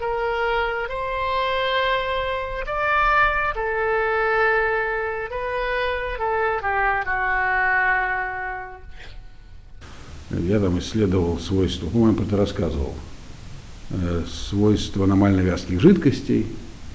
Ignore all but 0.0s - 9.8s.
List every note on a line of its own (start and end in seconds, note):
0.00 0.88 A#4
0.89 2.65 C5
2.66 3.54 D5
3.55 5.30 A4
5.30 6.18 B4
6.18 6.61 A4
6.61 7.05 G4
7.05 8.82 F#4